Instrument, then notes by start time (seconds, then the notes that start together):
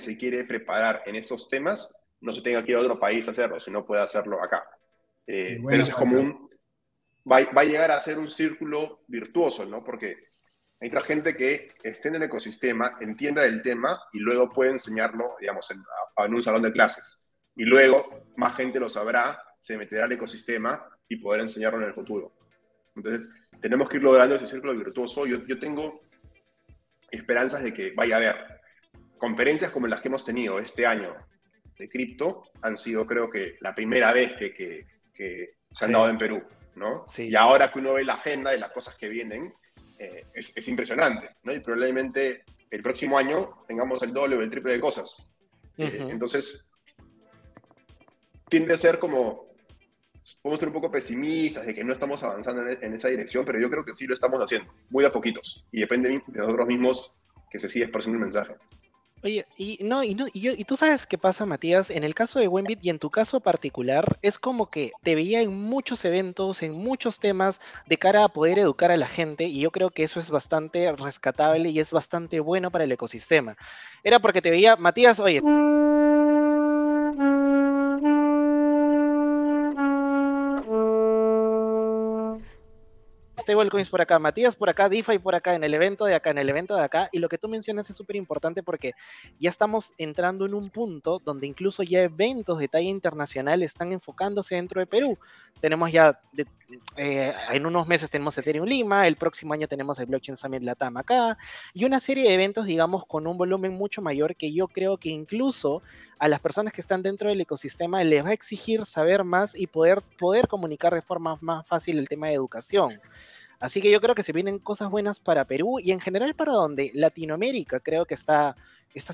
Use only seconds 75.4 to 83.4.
saxophone
75.40 D4
77.14 C#4
77.99 D4
79.72 C#4
80.63 A3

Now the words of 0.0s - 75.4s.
se quiere preparar en esos temas no se tenga que ir a otro país a hacerlo, sino pueda hacerlo acá. Eh, pero eso es como un... Va, va, a llegar a ser un círculo virtuoso, ¿no? Porque Necesita gente que esté en el ecosistema, entienda el tema y luego puede enseñarlo, digamos, en, en un salón de clases. Y luego más gente lo sabrá, se meterá al ecosistema y poder enseñarlo en el futuro. Entonces, tenemos que ir logrando ese círculo virtuoso. Yo, yo tengo esperanzas de que vaya a haber conferencias como las que hemos tenido este año de cripto, han sido creo que la primera vez que, que, que se han dado en Perú, ¿no? Y ahora que uno ve la agenda de las cosas que vienen, eh, es, es, impresionante, ¿no? Y probablemente el próximo año tengamos el doble o el triple de cosas. Eh, entonces, tiende a ser como podemos ser un poco pesimistas de que no estamos avanzando en, esa dirección, pero yo creo que sí lo estamos haciendo, muy a poquitos, y depende de nosotros mismos que se siga esparciendo el mensaje. Oye, y no, y no, y, yo, y tú sabes qué pasa, Matías, en el caso de Wenbit y en tu caso particular, es como que te veía en muchos eventos, en muchos temas de cara a poder educar a la gente, y yo creo que eso es bastante rescatable y es bastante bueno para el ecosistema. Era porque te veía, Matías, oye,